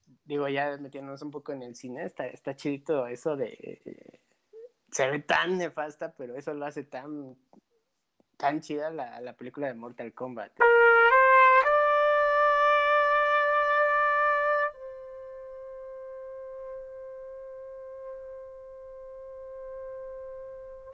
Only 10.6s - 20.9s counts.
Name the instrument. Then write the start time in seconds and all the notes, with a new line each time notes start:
trumpet
10.60 A#4
11.11 C5
11.63 D5
14.73 C5